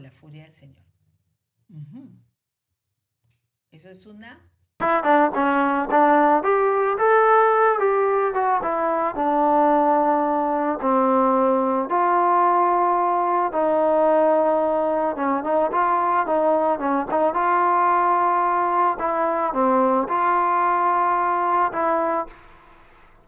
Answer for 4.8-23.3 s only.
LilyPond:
\new Staff \with { instrumentName = "trombone" } { \time 4/4 \tempo 4 = 110 e'8 d'8 cis'4 d'4 g'4 | a'4. g'4 fis'8 e'4 | d'2. c'4~ | c'4 f'2. |
dis'2. cis'8 dis'8 | f'4 dis'4 cis'8 dis'8 f'4~ | f'2 e'4 c'4 | f'2. e'4 | }